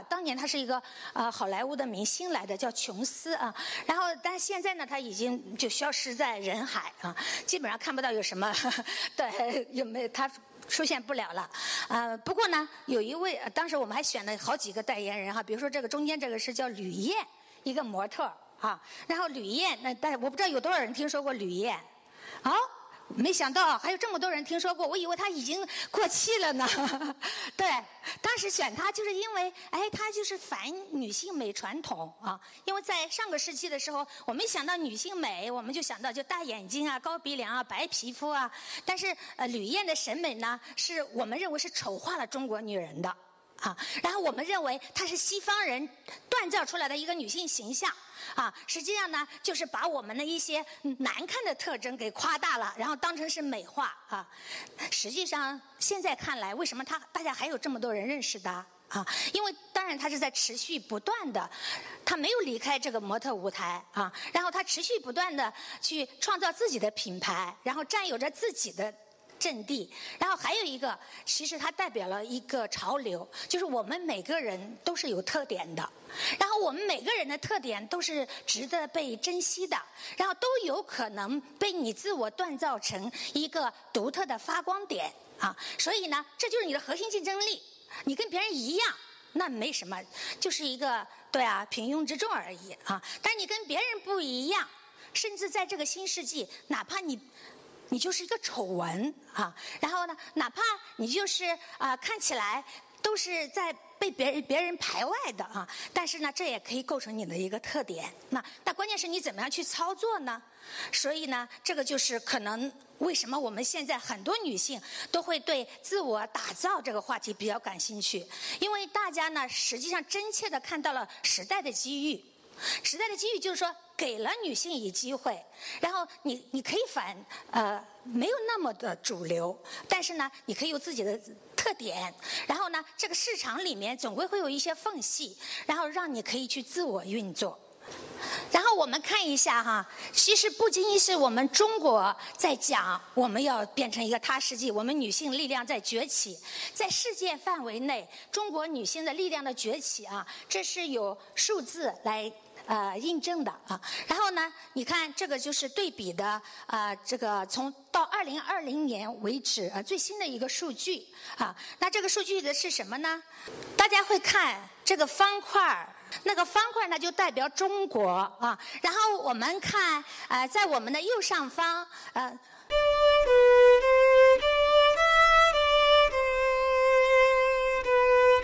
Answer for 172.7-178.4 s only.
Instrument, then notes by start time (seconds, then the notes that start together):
violin
172.70 D5
173.26 B4
173.81 C5
174.41 D5
174.96 E5
175.52 D5
176.10 C5
177.84 B4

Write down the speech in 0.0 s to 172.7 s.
当年他是一个啊好莱坞的明星来的，叫琼斯啊。然后，但现在呢，他已经就消失在人海啊，基本上看不到有什么对有没有他出现不了了。呃，不过呢，有一位当时我们还选了好几个代言人哈，比如说这个中间这个是叫吕燕，一个模特哈。然后吕燕，那但我不知道有多少人听说过吕燕。好，没想到还有这么多人听说过，我以为他已经过气了呢。对，当时选他就是因为，哎，他就是反女性美传统啊。因为在上个世纪的时候，我们想到女性美，我们就想到就大眼睛啊、高鼻梁啊、白皮肤啊。但是，呃，吕燕的审美呢，是我们认为是丑化了中国女人的。啊，然后我们认为她是西方人锻造出来的一个女性形象，啊，实际上呢，就是把我们的一些难看的特征给夸大了，然后当成是美化啊。实际上现在看来，为什么她大家还有这么多人认识她啊？因为当然她是在持续不断的，她没有离开这个模特舞台啊，然后她持续不断的去创造自己的品牌，然后占有着自己的。阵地，然后还有一个，其实它代表了一个潮流，就是我们每个人都是有特点的，然后我们每个人的特点都是值得被珍惜的，然后都有可能被你自我锻造成一个独特的发光点啊，所以呢，这就是你的核心竞争力。你跟别人一样，那没什么，就是一个对啊平庸之众而已啊。但你跟别人不一样，甚至在这个新世纪，哪怕你。你就是一个丑闻啊，然后呢，哪怕你就是啊，看起来都是在被别人别人排外的啊，但是呢，这也可以构成你的一个特点。那那关键是你怎么样去操作呢？所以呢，这个就是可能为什么我们现在很多女性都会对自我打造这个话题比较感兴趣，因为大家呢，实际上真切的看到了时代的机遇。时代的机遇就是说。给了女性以机会，然后你你可以反呃没有那么的主流，但是呢，你可以有自己的特点，然后呢，这个市场里面总归会有一些缝隙，然后让你可以去自我运作。然后我们看一下哈，其实不仅仅是我们中国在讲我们要变成一个他世纪，我们女性力量在崛起，在世界范围内，中国女性的力量的崛起啊，这是有数字来。呃，印证的啊，然后呢，你看这个就是对比的啊，这个从到二零二零年为止啊，最新的一个数据啊，那这个数据的是什么呢？大家会看这个方块儿，那个方块呢就代表中国啊，然后我们看呃，在我们的右上方呃，